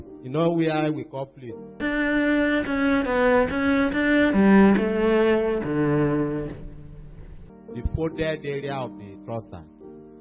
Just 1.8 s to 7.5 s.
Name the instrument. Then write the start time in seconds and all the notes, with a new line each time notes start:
cello
1.80 D4
2.65 C#4
3.05 B3
3.50 C#4
3.92 D4
4.33 G3
4.77 A3
5.63 D3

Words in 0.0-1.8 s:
You know where we call plate?